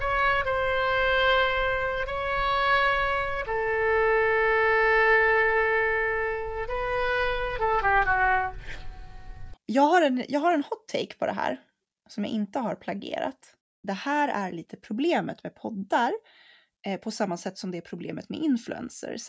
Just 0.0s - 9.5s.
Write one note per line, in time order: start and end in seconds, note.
0.00 0.45 C#5
0.45 2.06 C5
2.06 3.45 C#5
3.46 6.68 A4
6.68 7.59 B4
7.59 7.82 A4
7.82 8.05 G4
8.05 8.51 F#4